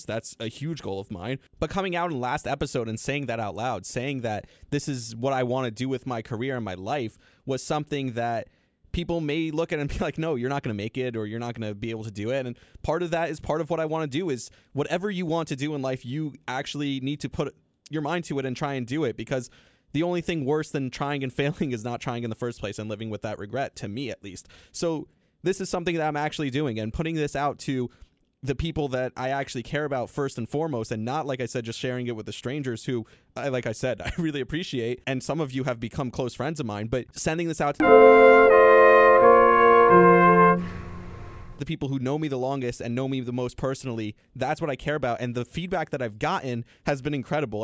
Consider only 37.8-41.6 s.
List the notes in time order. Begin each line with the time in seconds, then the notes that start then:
37.80 A3 C4 C5 F5
38.49 F4 D#5
39.20 A#3 C#5
39.56 A#4
39.89 F3 C5
40.25 A4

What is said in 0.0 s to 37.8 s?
That's a huge goal of mine. But coming out in last episode and saying that out loud, saying that this is what I want to do with my career and my life was something that people may look at it and be like, no, you're not going to make it or you're not going to be able to do it. And part of that is part of what I want to do is whatever you want to do in life, you actually need to put your mind to it and try and do it because the only thing worse than trying and failing is not trying in the first place and living with that regret, to me at least. So this is something that I'm actually doing and putting this out to the people that I actually care about first and foremost, and not like I said, just sharing it with the strangers who, I, like I said, I really appreciate. And some of you have become close friends of mine, but sending this out to